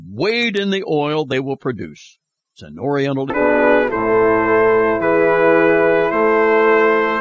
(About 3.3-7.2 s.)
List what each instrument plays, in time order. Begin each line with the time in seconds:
3.30 bassoon B2, horn D4 G#4, trumpet B4
3.89 bassoon A2, horn E4 A4, trumpet C5
4.99 bassoon E3, horn G#4, trumpet B4
6.11 bassoon A3, horn A4, trumpet C5